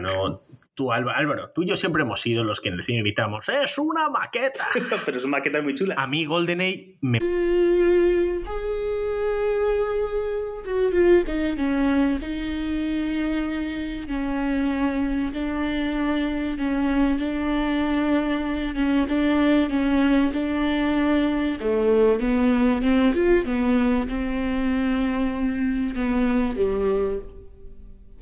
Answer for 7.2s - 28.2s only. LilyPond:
\new Staff \with { instrumentName = "viola" } { \time 4/4 \tempo 4 = 96 f'2 gis'2~ | gis'4. fis'8 f'8 dis'8 cis'4 | dis'2. cis'4~ | cis'4 d'2 cis'4 |
d'2~ d'8 cis'8 d'4 | cis'4 d'2 a4 | b4 c'8 f'8 b4 c'4~ | c'2 b4 g4 | }